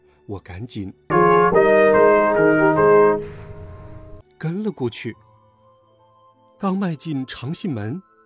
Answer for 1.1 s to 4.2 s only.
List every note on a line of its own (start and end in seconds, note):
1.10 1.52 F3
1.10 1.52 F4
1.10 1.52 G#4
1.10 1.52 C#5
1.52 1.93 G3
1.52 3.21 D#4
1.52 2.14 A#4
1.52 1.93 D#5
1.93 2.35 G#3
1.93 2.35 C5
2.15 2.57 G#4
2.35 2.76 D#3
2.35 2.76 A#4
2.57 2.74 G4
2.74 3.18 G#3
2.74 3.15 G#4
2.74 3.17 C5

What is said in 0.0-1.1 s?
我赶紧